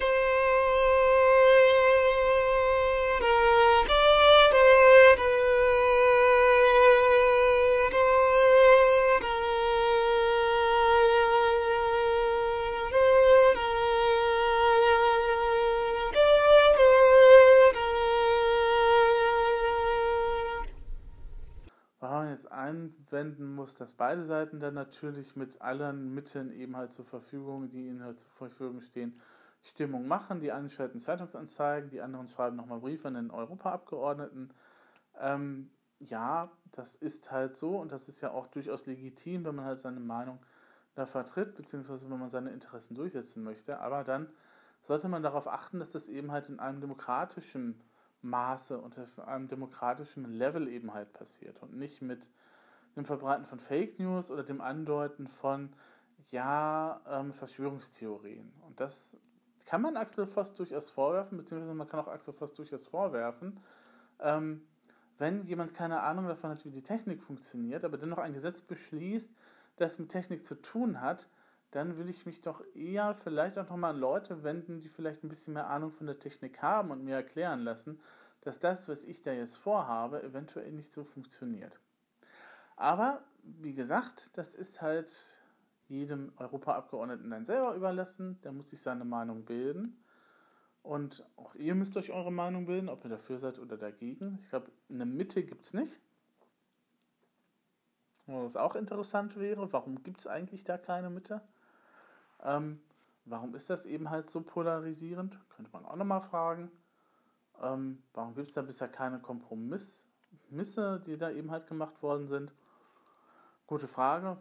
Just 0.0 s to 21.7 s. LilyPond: \new Staff \with { instrumentName = "violin" } { \time 4/4 \tempo 4 = 93 c''1~ | c''4 ais'4 d''4 c''4 | b'1~ | b'16 c''2 ais'4.~ ais'16~ |
ais'1 | c''4 ais'2.~ | ais'4 d''4 c''4. ais'8~ | ais'1 | }